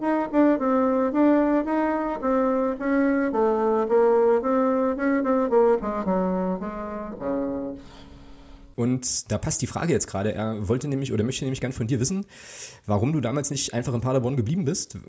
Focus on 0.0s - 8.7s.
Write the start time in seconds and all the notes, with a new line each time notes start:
0.00 D#4
0.32 D4
0.59 C4
1.12 D4
1.64 D#4
2.21 C4
2.79 C#4
3.32 A3
3.88 A#3
4.41 C4
4.96 C#4
5.23 C4
5.49 A#3
5.81 G#3
6.05 F#3
6.59 G#3
7.19 C#3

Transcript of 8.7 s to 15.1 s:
Und da passt die Frage jetzt gerade. Er wollte nämlich oder möchte nämlich gerne von dir wissen, warum du damals nicht einfach in Paderborn geblieben bist.